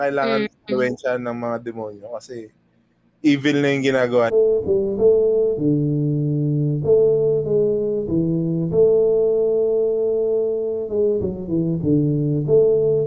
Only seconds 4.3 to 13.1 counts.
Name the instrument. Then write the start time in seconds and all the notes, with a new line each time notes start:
tuba
4.30 A3
4.66 G3
4.97 A3
5.57 D3
6.83 A3
7.44 G#3
8.08 E3
8.71 A3
10.89 G#3
11.20 F#3
11.47 E3
11.82 D3
12.46 A3